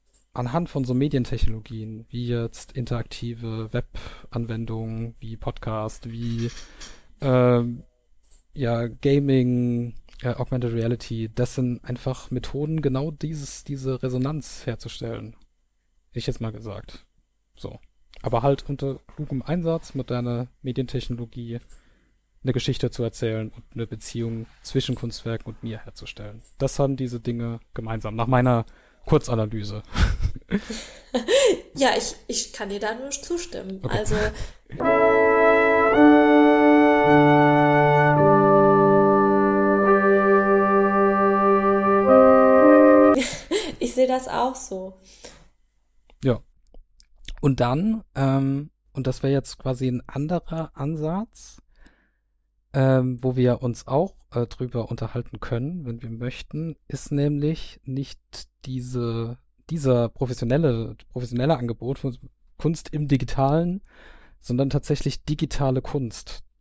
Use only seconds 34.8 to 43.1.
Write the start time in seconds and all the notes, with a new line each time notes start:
34.80 C#4 E4 A4 E5
35.93 D4 F#5
37.04 D3
38.16 G3 B4 D5
39.85 G4
42.03 C4 C5 D#5
42.59 D4